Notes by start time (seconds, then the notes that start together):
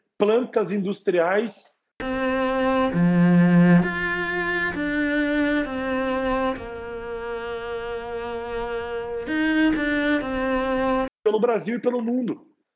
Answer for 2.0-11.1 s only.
2.00 C4
2.93 F3
3.82 F4
4.74 D4
5.64 C4
6.56 A#3
9.27 D#4
9.75 D4
10.21 C4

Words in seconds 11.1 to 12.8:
pelo Brasil e pelo mundo.